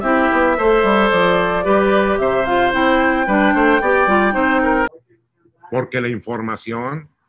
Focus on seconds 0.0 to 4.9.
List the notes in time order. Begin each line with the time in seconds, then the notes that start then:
0.00 C4 E4 G4 E5
0.32 B3
0.57 A3 A4 C5
0.83 G3
1.09 F3 D5
1.63 G3 G4 B4
2.18 C3 C5 E5
2.45 F4 F5
2.72 C4 E4 G5
3.26 G3 D4 B4
3.54 A3 C5
3.80 B3 G4 D5
4.06 G3 F4
4.31 C4 D#4 C5
4.62 A#4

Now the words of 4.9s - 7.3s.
Porque la información